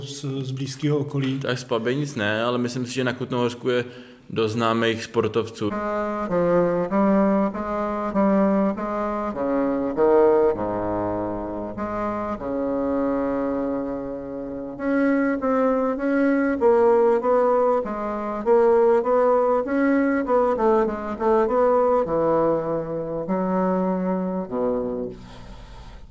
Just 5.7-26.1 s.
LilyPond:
\new Staff \with { instrumentName = "bassoon" } { \time 4/4 \tempo 4 = 99 gis4 f4 g4 gis4 | g4 gis4 cis4 dis4 | gis,2 gis4 cis4~ | cis2. cis'4 |
c'4 cis'4 ais4 b4 | gis4 ais4 b4 cis'4 | b8 a8 gis8 a8 b4 e4~ | e4 fis2 b,4 | }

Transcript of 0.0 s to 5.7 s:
z, z blízkého okolí? Tak z Paběnic ne, ale myslím si, že na Kutnohorsku je dost známých sportovců.